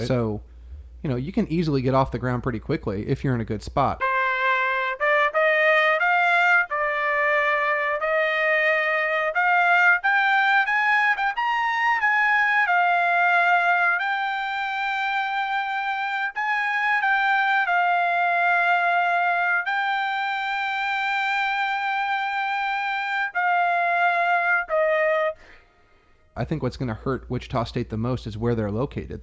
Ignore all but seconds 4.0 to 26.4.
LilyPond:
\new Staff \with { instrumentName = "trumpet" } { \time 4/4 \tempo 4 = 90 c''4. d''8 dis''4 f''4 | d''2 dis''2 | f''4 g''4 gis''8. g''16 ais''4 | gis''4 f''2 g''4~ |
g''2~ g''8 gis''4 g''8~ | g''8 f''2. g''8~ | g''1~ | g''4 f''2 dis''4 | }